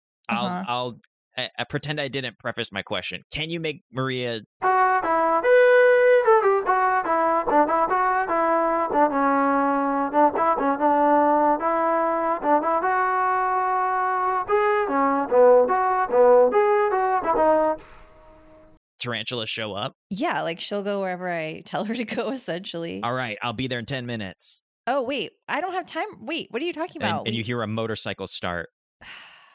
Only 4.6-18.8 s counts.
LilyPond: \new Staff \with { instrumentName = "trombone" } { \time 4/4 \tempo 4 = 146 fis'4 e'4 b'2 | a'8 g'8 fis'4 e'4 d'8 e'8 | fis'4 e'4. d'8 cis'4~ | cis'4. d'8 e'8 cis'8 d'4~ |
d'4 e'2 d'8 e'8 | fis'1 | gis'4 cis'4 b4 fis'4 | b4 gis'4 fis'8. e'16 dis'4 | }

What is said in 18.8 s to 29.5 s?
Tarantula show up? Yeah, like she'll go wherever I tell her to go. Essentially. All right, I'll be there in 10 minutes. oh wait, I don't have time. Wait, what are you talking And, about? and We- you hear a motorcycle start.